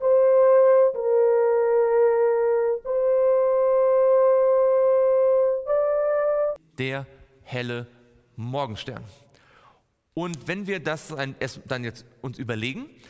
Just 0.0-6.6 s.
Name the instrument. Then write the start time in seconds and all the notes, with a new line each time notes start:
horn
0.00 C5
0.94 A#4
2.85 C5
5.65 D5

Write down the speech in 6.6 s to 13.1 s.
der helle Morgenstern. Und wenn wir das dann jetzt uns überlegen,